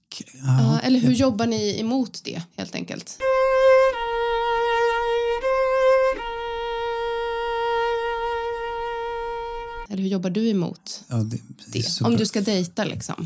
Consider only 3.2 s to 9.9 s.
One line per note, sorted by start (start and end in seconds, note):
3.20 3.92 C5
3.92 5.41 A#4
5.41 6.15 C5
6.17 9.86 A#4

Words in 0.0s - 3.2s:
Ja, eller hur jobbar ni emot det helt enkelt?